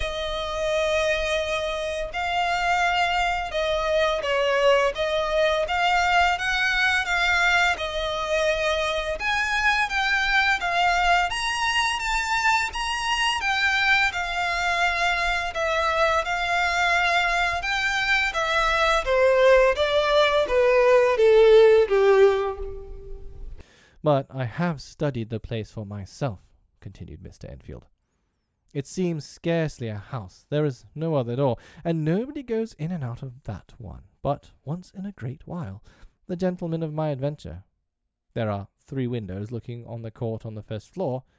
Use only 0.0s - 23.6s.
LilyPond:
\new Staff \with { instrumentName = "violin" } { \time 4/4 \tempo 4 = 85 dis''2. f''4~ | f''4 dis''4 cis''4 dis''4 | f''4 fis''4 f''4 dis''4~ | dis''4 gis''4 g''4 f''4 |
ais''4 a''4 ais''4 g''4 | f''2 e''4 f''4~ | f''4 g''4 e''4 c''4 | d''4 b'4 a'4 g'4 | }